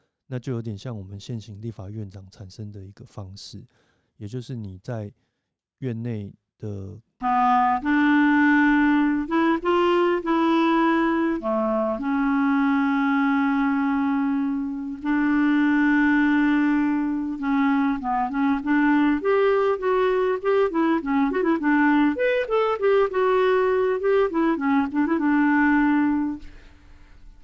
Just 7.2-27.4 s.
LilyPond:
\new Staff \with { instrumentName = "clarinet" } { \time 4/4 \tempo 4 = 100 b4 d'2~ d'8 e'8 | f'4 e'2 a4 | cis'1~ | cis'4 d'2.~ |
d'4 cis'4 b8 cis'8 d'4 | g'4 fis'4 g'8 e'8 cis'8 fis'16 e'16 | d'4 b'8 a'8 g'8 fis'4. | g'8 e'8 cis'8 d'16 e'16 d'2 | }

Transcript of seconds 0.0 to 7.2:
那就有点像我们现行立法院长产生的一个方式，也就是你在院内的